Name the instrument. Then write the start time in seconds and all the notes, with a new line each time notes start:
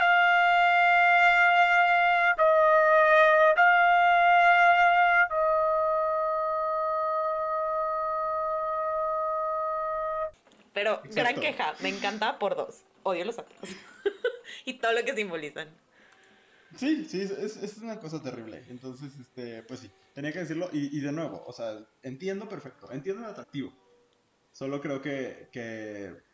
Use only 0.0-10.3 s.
trumpet
0.00 F5
2.37 D#5
3.56 F5
5.29 D#5